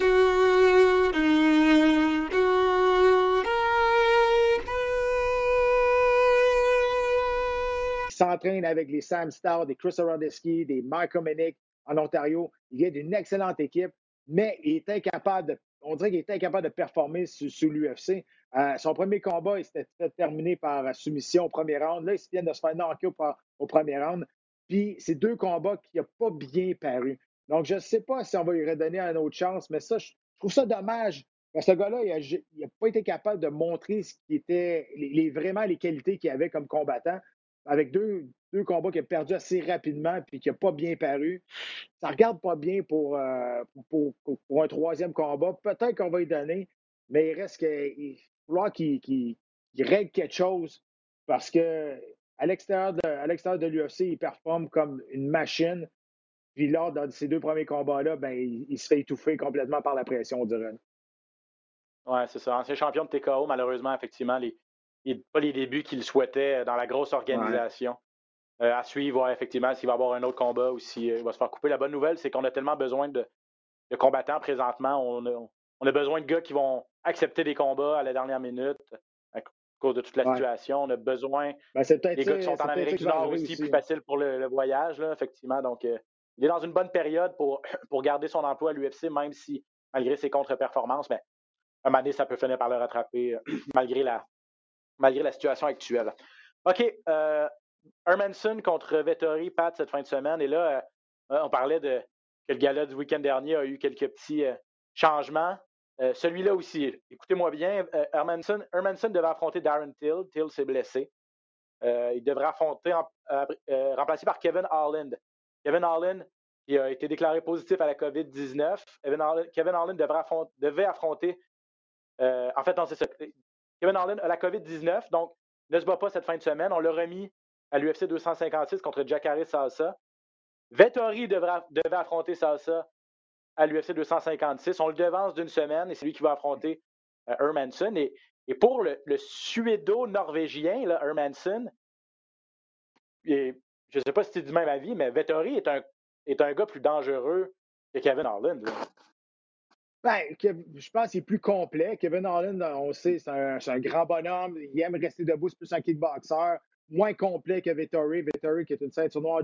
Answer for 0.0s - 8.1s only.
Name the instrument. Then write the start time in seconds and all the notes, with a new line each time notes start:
violin
0.00 F#4
1.13 D#4
2.32 F#4
3.44 A#4
4.66 B4